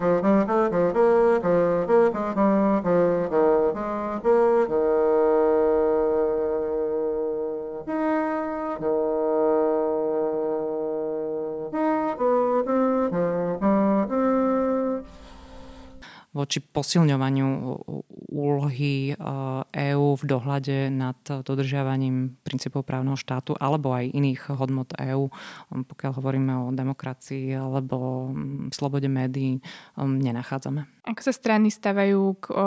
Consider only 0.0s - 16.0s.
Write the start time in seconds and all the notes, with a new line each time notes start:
0.00 F3
0.22 G3
0.47 A3
0.70 F3
0.93 A#3
1.42 F3
1.86 A#3
2.13 G#3
2.35 G3
2.83 F3
3.29 D#3
3.73 G#3
4.23 A#3
4.67 D#3
7.86 D#4
8.79 D#3
11.71 D#4
12.17 B3
12.65 C4
13.10 F3
13.60 G3
14.08 C4